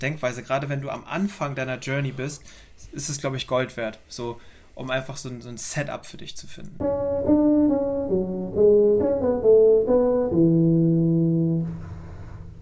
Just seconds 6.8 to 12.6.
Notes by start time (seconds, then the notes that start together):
6.80 C#4
7.25 D4
7.68 C#4
8.09 F#3
8.55 G#3
9.00 C#4
9.21 B3
9.42 A3
9.87 B3
10.31 E3